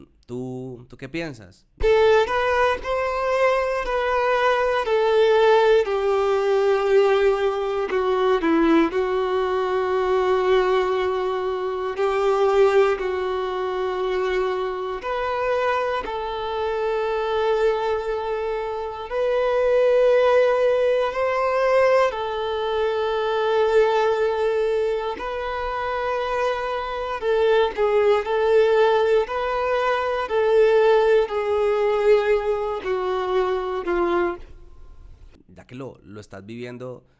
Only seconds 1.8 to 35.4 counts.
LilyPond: \new Staff \with { instrumentName = "violin" } { \time 4/4 \tempo 4 = 59 a'8 b'8 c''4 b'4 a'4 | g'2 fis'8 e'8 fis'4~ | fis'2 g'4 fis'4~ | fis'4 b'4 a'2~ |
a'4 b'2 c''4 | a'2. b'4~ | b'4 a'8 gis'8 a'4 b'4 | a'4 gis'4. fis'4 f'8 | }